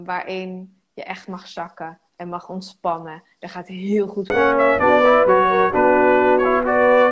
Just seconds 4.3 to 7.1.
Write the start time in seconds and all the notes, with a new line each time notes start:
4.30 A#3 C#4 C#5 F#5
4.58 E5
4.79 B3 D4 F#4 D5
5.00 E4 B4
5.25 F#3 F#4 C#5
5.49 A#4
5.70 B3 D4 F#4 B4
6.38 E4 C#5
6.65 F#4 B4 D5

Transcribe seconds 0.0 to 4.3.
waarin je echt mag zakken en mag ontspannen. Er gaat heel goed